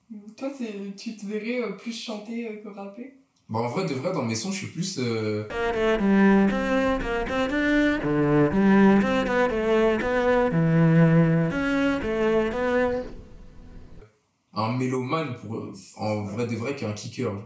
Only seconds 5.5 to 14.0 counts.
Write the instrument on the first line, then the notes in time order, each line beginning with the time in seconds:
cello
5.50 A#3
5.74 A3
5.99 G3
6.50 C4
7.01 A#3
7.29 C4
7.50 D4
8.03 D3
8.51 G3
9.02 C4
9.26 B3
9.50 A3
10.01 B3
10.51 E3
11.50 C#4
12.02 A3
12.51 B3